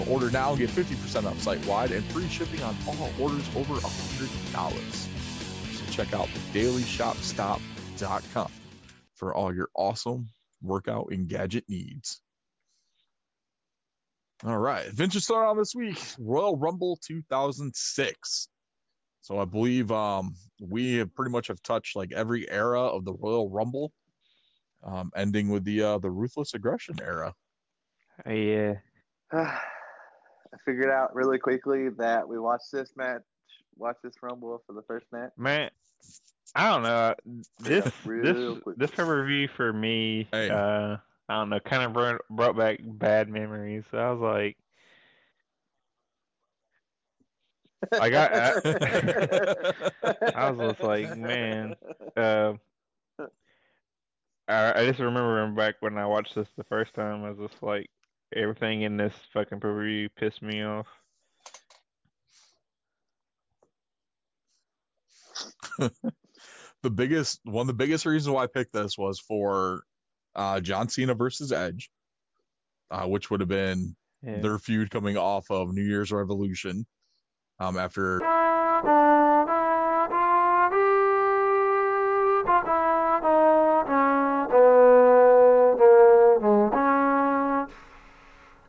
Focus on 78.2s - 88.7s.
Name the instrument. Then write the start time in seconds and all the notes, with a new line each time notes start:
trombone
78.20 E4
78.85 D4
79.47 E4
80.11 F4
80.71 G4
82.46 F4
82.65 E4
83.22 D#4
83.86 C#4
84.51 B3
85.77 A#3
86.40 G#3
86.73 C#4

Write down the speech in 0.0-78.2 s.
order now get 50% off site-wide and free shipping on all orders over $100. So check out DailyShopStop.com for all your awesome workout and gadget needs. All right, Vintage on this week, Royal Rumble 2006. So I believe um, we pretty much have touched like every era of the Royal Rumble, um, ending with the uh, the ruthless aggression era. Yeah. I figured out really quickly that we watched this match, watched this Rumble for the first match. Man, I don't know. This real this quick. this pay per view for me, Hey. uh, I don't know, kind of brought, brought back bad memories. So I was like, like I, I, I was just like, man, uh, I, I just remember back when I watched this the first time, I was just like, everything in this fucking pay per view pissed me off. the biggest one of the biggest reasons why I picked this was for uh, John Cena versus Edge, uh, which would have been Yeah. their feud coming off of New Year's Revolution. Um, after